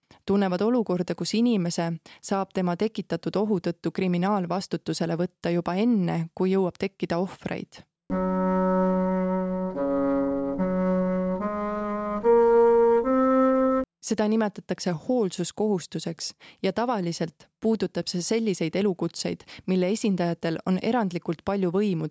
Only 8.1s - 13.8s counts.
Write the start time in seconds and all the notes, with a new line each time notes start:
8.10 F#3
9.74 C#3
10.57 F#3
11.39 G#3
12.22 A#3
13.02 C4